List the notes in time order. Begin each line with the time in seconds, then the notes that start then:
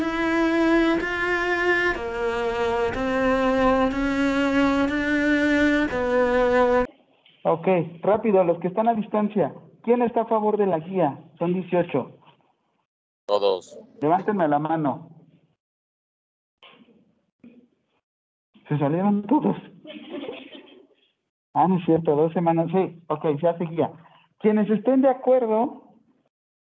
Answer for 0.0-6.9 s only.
0.00 E4
1.00 F4
1.95 A#3
2.94 C4
3.91 C#4
4.88 D4
5.91 B3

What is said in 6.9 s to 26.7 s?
Ok, rápido, los que están a distancia. ¿Quién está a favor de la guía? Son 18. Todos. Levántenme la mano. Se salieron todos. Ah, no es cierto, dos semanas. Sí, ok, se hace guía. Quienes estén de acuerdo,